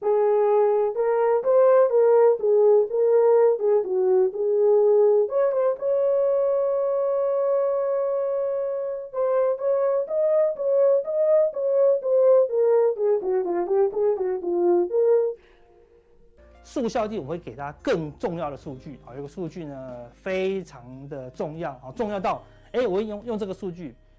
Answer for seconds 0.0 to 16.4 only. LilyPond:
\new Staff \with { instrumentName = "horn" } { \time 4/4 \tempo 4 = 125 gis'2 ais'4 c''4 | ais'4 gis'4 ais'4. gis'8 | fis'4 gis'2 cis''8 c''8 | cis''1~ |
cis''2. c''4 | cis''4 dis''4 cis''4 dis''4 | cis''4 c''4 ais'4 gis'8 fis'8 | f'8 g'8 gis'8 fis'8 f'4 ais'4 | }